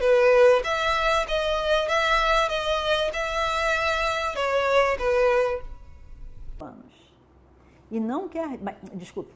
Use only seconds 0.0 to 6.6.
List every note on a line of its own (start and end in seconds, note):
0.00 0.62 B4
0.64 1.26 E5
1.28 1.88 D#5
1.88 2.49 E5
2.49 3.10 D#5
3.13 4.35 E5
4.35 4.97 C#5
4.98 5.60 B4